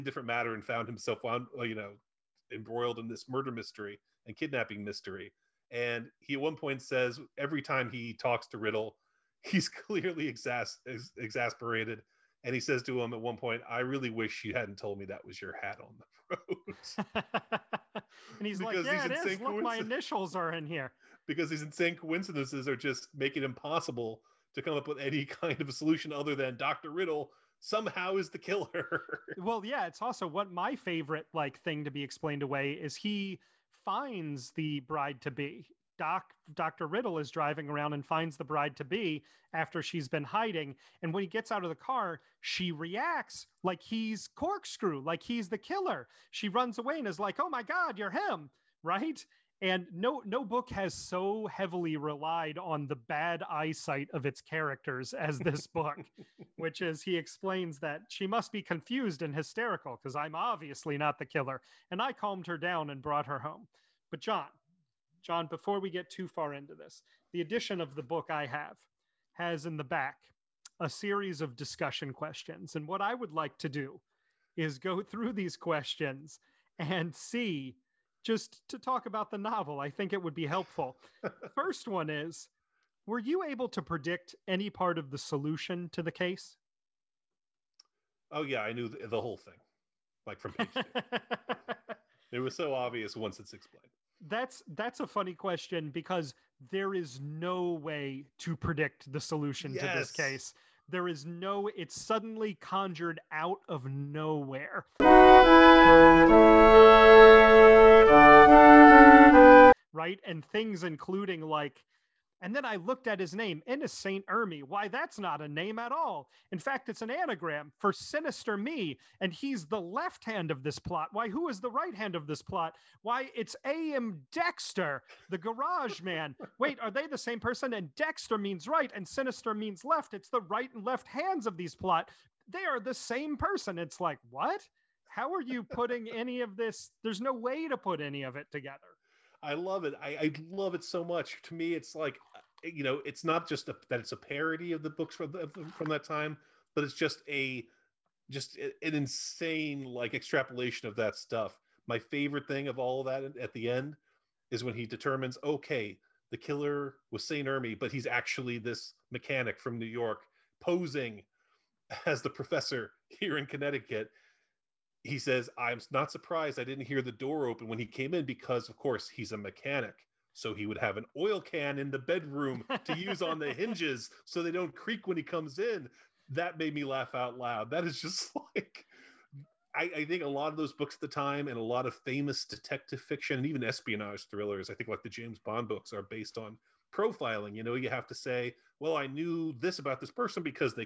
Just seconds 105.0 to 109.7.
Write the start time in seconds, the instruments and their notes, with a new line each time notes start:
105.00 bassoon D#4, clarinet F#4, oboe B4, flute F#5
105.42 bassoon E4, clarinet E4, flute G#5
105.84 bassoon E3
106.27 bassoon A3, oboe C#5, flute E5
106.69 clarinet A4
108.06 bassoon D3, oboe D5, flute F#5
108.45 bassoon D4, clarinet D4, oboe A4
108.89 bassoon C#4
109.32 bassoon B3, oboe B4, flute G5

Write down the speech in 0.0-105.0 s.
different matter and found himself on uh, you know embroiled in this murder mystery and kidnapping mystery and he at one point says every time he talks to riddle he's clearly exas- ex- exasperated And he says to him at one point, I really wish you hadn't told me that was your hat on the rose. and he's like, Yeah, it is. Look, my initials are in here. Because these insane coincidences are just making it impossible to come up with any kind of a solution other than Dr. Riddle somehow is the killer. well, yeah, it's also what my favorite like thing to be explained away is he finds the bride to be. Doc Dr. Riddle is driving around and finds the bride to be after she's been hiding. And when he gets out of the car, she reacts like he's corkscrew, like he's the killer. She runs away and is like, "Oh my god, you're him." Right? And no no book has so heavily relied on the bad eyesight of its characters as this book which is he explains that she must be confused and hysterical because i'm obviously not the killer. And i calmed her down and brought her home. But john john before we get too far into this the edition of the book i have has in the back a series of discussion questions. And what i would like to do is go through these questions and see just to talk about the novel. I think it would be helpful. First one is Were you able to predict any part of the solution to the case? Oh, yeah, I knew the, the whole thing, like from page two. it was so obvious once it's explained. That's that's a funny question because there is no way to predict the solution yes. to this case. There is no it's suddenly conjured out of nowhere,